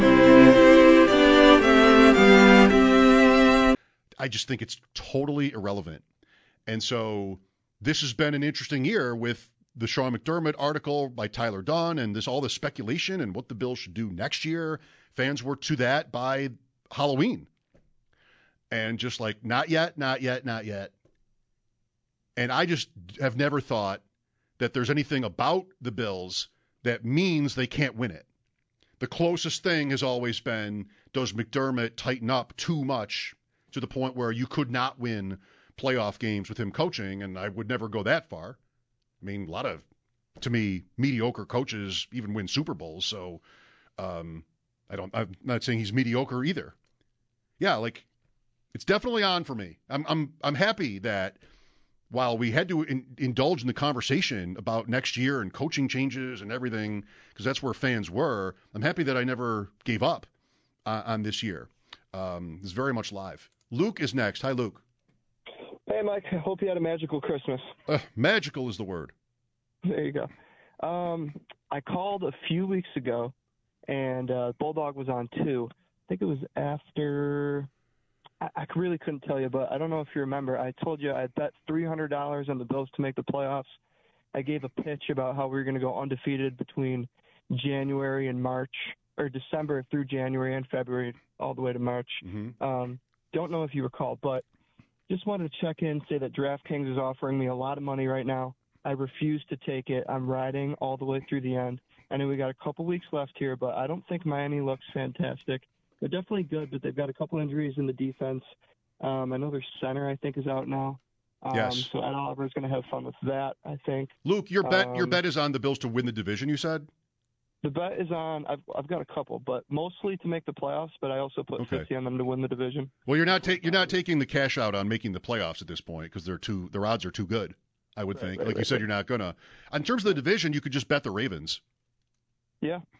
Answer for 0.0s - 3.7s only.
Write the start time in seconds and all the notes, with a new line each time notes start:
0.00 C3 C4 E4 C5
0.53 C4 E4 G4
1.07 B3 D4 D5
1.59 A3 C4 E5
2.13 G3 B3 F5
2.69 C4 E5